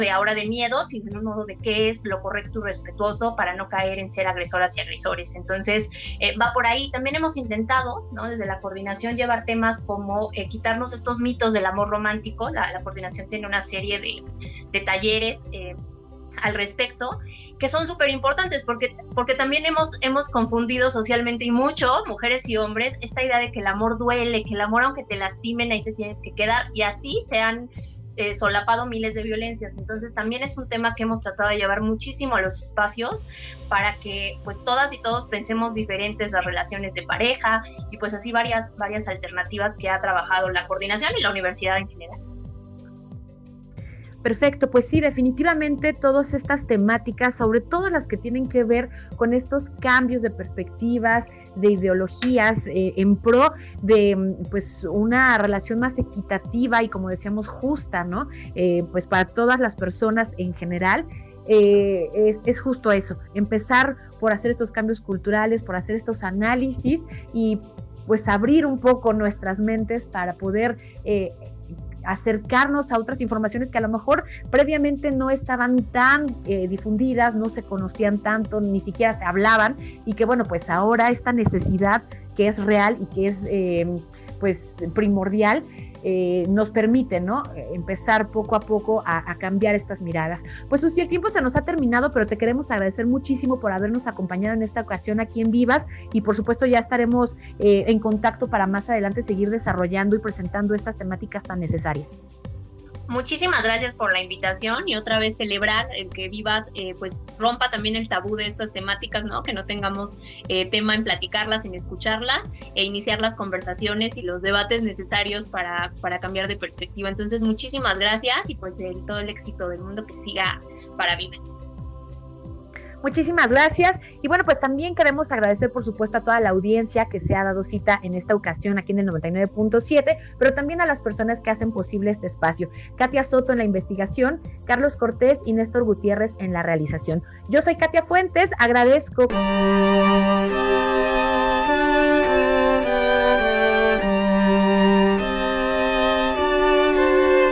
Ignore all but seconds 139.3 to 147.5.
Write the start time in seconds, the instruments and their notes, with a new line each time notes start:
139.30 cello G3, viola G4, violin D5 A#5
140.49 cello C4, violin D#5 A5
141.65 cello D4, viola F#4, violin D5
142.26 cello C4
142.82 cello B3, viola G4, violin G5
143.39 cello A3
144.00 cello G3, violin A#5
145.17 cello C4, violin D#5 A5
146.35 cello D4, viola F#4, violin D5
146.96 violin C5